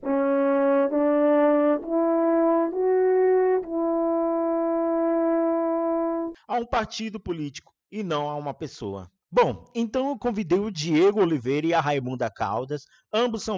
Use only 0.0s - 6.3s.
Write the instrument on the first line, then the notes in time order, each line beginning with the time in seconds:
horn
0.03 C#4
0.90 D4
1.82 E4
2.71 F#4
3.62 E4